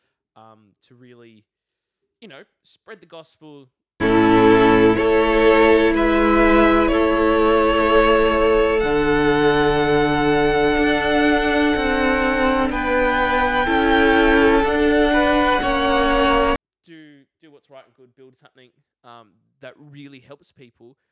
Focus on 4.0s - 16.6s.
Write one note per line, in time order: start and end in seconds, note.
4.00 4.96 A2
4.00 4.93 C#4
4.00 4.96 E4
4.00 4.96 A4
4.93 5.94 A3
4.93 8.80 E4
4.93 5.93 A4
4.93 5.92 C#5
5.94 6.89 G#3
5.94 6.91 B4
5.94 6.87 E5
6.87 8.83 A3
6.87 12.71 A4
6.87 8.79 C#5
8.79 10.76 D3
8.79 13.66 D4
8.79 12.67 F#5
10.77 11.74 D4
11.75 12.70 C4
12.70 13.66 B3
12.70 13.66 B4
12.70 14.64 G5
13.66 14.63 C#4
13.66 14.62 E4
13.66 15.11 A4
14.63 15.59 D4
14.63 15.60 D4
14.63 16.56 F#5
15.13 15.61 B4
15.61 16.56 A#3
15.61 16.56 C#4
15.61 16.56 C#5